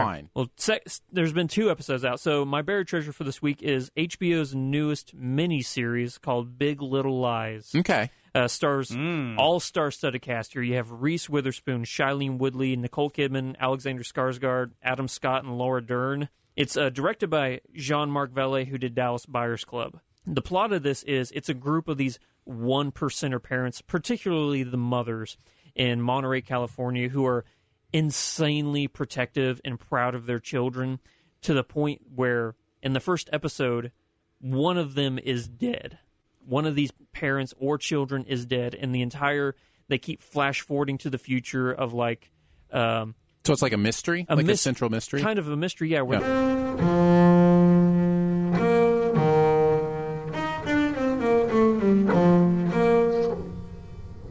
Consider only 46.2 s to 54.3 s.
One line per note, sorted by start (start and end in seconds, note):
46.20 46.79 C4
46.80 48.56 F3
48.58 49.16 A#3
49.16 50.33 D#3
50.33 50.63 D#4
50.65 50.95 D4
50.95 51.19 C4
51.19 51.49 A#3
51.50 51.79 A3
51.79 52.09 G3
52.12 52.71 F3
52.72 53.31 A#3